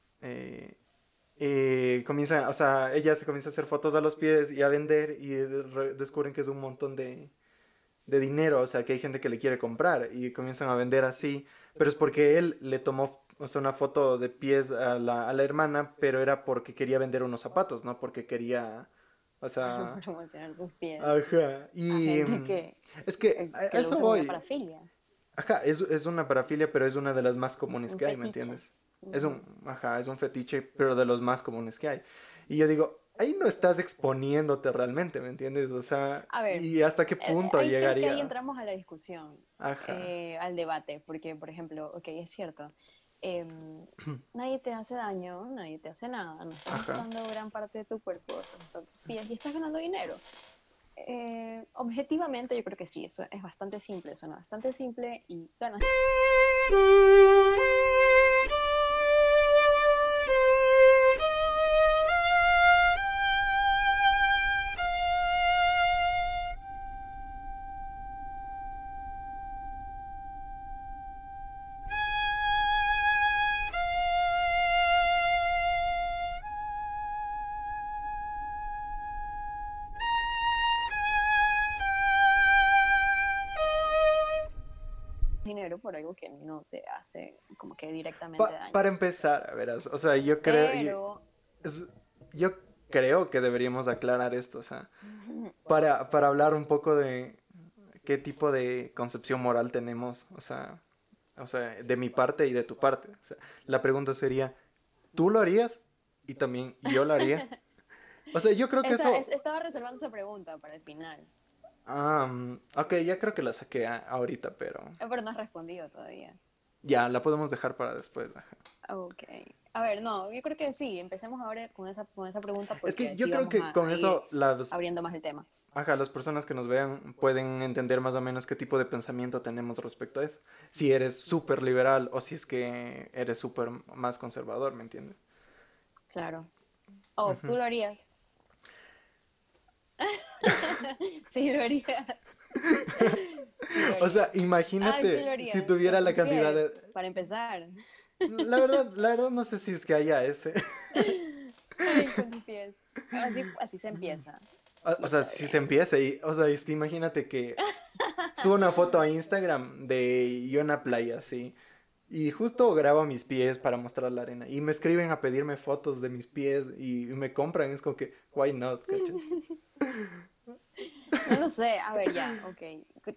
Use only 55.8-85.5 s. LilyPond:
\new Staff \with { instrumentName = "violin" } { \time 4/4 \tempo 4 = 67 c''4 g'4 c''4 d''4~ | d''4 c''4 dis''4 f''4 | g''2 f''2 | g''1~ |
g''2 gis''2 | f''2. gis''4~ | gis''2. ais''4 | gis''4 g''2 dis''4 | }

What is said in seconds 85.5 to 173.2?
dinero por algo que no te hace como que directamente daño. Para empezar, a ver, o sea, yo creo... Yo, creo que deberíamos aclarar esto, o sea, para, para hablar un poco de qué tipo de concepción moral tenemos, o sea, o sea, de mi parte y de tu parte. O sea, la pregunta sería, ¿tú lo harías? Y también yo lo haría. O sea, yo creo que eso... estaba reservando esa pregunta para el final. Ah, ok, ya creo que la saqué ahorita, pero... Eh, pero no has respondido todavía. Ya, la podemos dejar para después. Ok. A ver, no, yo creo que sí, empecemos ahora con esa, con esa pregunta. Porque es que yo creo que con eso... Las... Abriendo más el tema. Ajá, las personas que nos vean pueden entender más o menos qué tipo de pensamiento tenemos respecto a eso. Si eres súper liberal o si es que eres súper más conservador, ¿me entiendes? Claro. Oh, ¿tú lo harías? sí, lo haría. o sea, imagínate si tuviera la cantidad de... Para empezar. La verdad, la verdad no sé si es que haya ese. Así, así se empieza. O, sea, si se empieza y, o sea, imagínate que subo una foto a Instagram de yo en la playa, así. Y justo grabo mis pies para mostrar la arena. Y me escriben a pedirme fotos de mis pies y me compran. Es como que, why not, No lo sé, a ver ya, ok.